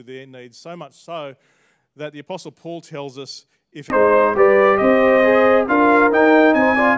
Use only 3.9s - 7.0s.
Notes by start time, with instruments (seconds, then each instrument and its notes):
3.90 tuba G#3, trombone D#4, horn C5, trumpet C5
4.35 tuba G3, trombone G4, horn B4, trumpet D5
4.77 tuba C4, horn C5, trumpet D#5
5.23 trombone G#4
5.68 tuba D4, trombone F4, horn A#4, trumpet F5
6.11 tuba D#4, trombone D#4, trumpet G5
6.54 tuba C4, horn C5, trumpet G#5
6.75 trombone F4, horn D5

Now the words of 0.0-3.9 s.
their needs. So much so that the Apostle Paul tells us if